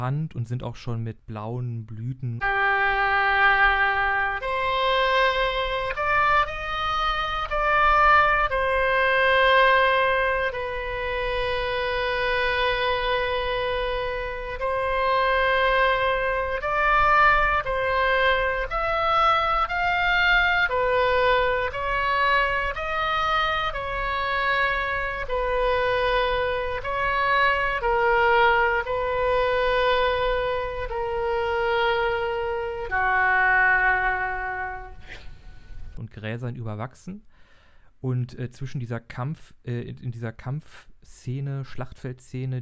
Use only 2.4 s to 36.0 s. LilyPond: \new Staff \with { instrumentName = "oboe" } { \time 4/4 \tempo 4 = 59 g'2 c''4. d''8 | dis''4 d''4 c''2 | b'1 | c''2 d''4 c''4 |
e''4 f''4 b'4 cis''4 | dis''4 cis''4. b'4. | cis''4 ais'4 b'2 | ais'2 fis'2 | }